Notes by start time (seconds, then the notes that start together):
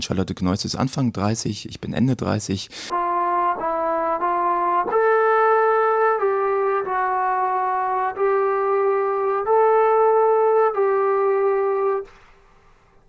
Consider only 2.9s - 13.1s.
2.90 F4
3.59 E4
4.20 F4
4.90 A4
6.18 G4
6.84 F#4
8.16 G4
9.45 A4
10.73 G4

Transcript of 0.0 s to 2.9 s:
Charlotte Kneuss ist Anfang 30, ich bin Ende 30.